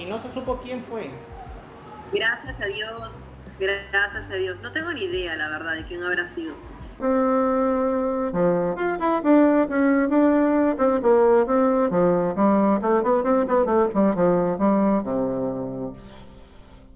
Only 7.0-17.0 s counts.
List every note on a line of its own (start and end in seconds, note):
7.00 8.32 C4
8.32 8.75 F3
8.75 8.97 F4
8.99 9.21 E4
9.22 9.67 D4
9.68 10.09 C#4
10.09 10.76 D4
10.77 11.00 C4
11.02 11.46 A#3
11.46 11.90 C4
11.90 12.35 F3
12.35 12.80 G3
12.81 13.03 A3
13.03 13.23 B3
13.23 13.46 C4
13.48 13.65 B3
13.65 13.88 A3
13.94 14.14 G3
14.14 14.58 F3
14.58 15.03 G3
15.03 15.92 C3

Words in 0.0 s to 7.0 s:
Y no se supo quién fue. Gracias a Dios, gracias a Dios. No tengo ni idea, la verdad, de quién habrá sido.